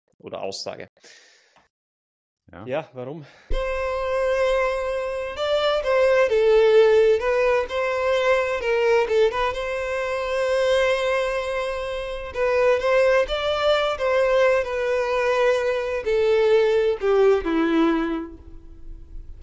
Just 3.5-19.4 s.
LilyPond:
\new Staff \with { instrumentName = "violin" } { \time 4/4 \tempo 4 = 129 c''1 | d''4 c''4 a'2 | b'4 c''2 ais'4 | a'8 b'8 c''2.~ |
c''2. b'4 | c''4 d''4. c''4. | b'2. a'4~ | a'4 g'4 e'2 | }